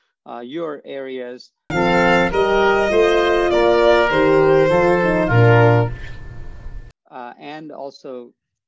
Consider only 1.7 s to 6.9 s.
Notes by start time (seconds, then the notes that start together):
1.70 F3 C4 A4 F5
2.31 G3 G4 A#4 D#5
2.89 A3 F4 C5
3.50 A#3 A#4 D5
4.10 D#3 G4 C5
4.69 F3 F4 A4
5.03 D#4
5.26 A#2 D4 F4 A#4